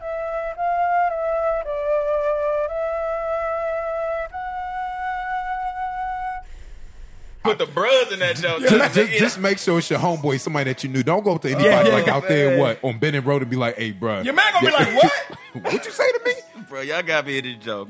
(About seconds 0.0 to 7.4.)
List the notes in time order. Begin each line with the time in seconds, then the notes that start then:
0.00 E5
0.56 F5
1.09 E5
1.64 D5
2.67 E5
4.31 F#5